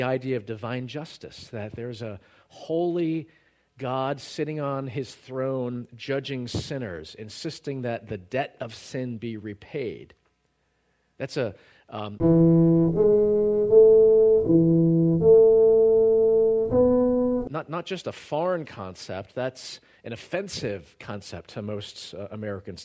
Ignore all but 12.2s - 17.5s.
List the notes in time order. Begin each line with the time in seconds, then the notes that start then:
12.20 E3
12.95 G#3
13.69 A3
14.46 E3
15.20 A3
16.70 B3